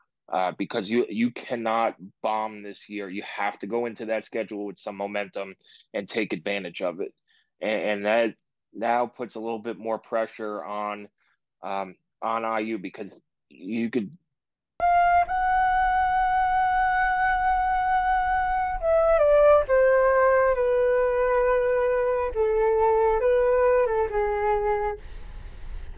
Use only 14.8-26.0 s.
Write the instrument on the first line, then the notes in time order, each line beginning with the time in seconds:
flute
14.80 F5
15.27 F#5
18.80 E5
19.18 D5
19.68 C5
20.55 B4
22.34 A4
23.20 B4
23.86 A4
24.10 G#4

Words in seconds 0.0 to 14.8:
Uh, because you you cannot bomb this year. You have to go into that schedule with some momentum and take advantage of it and, and that now puts a little bit more pressure on um, on IU because you could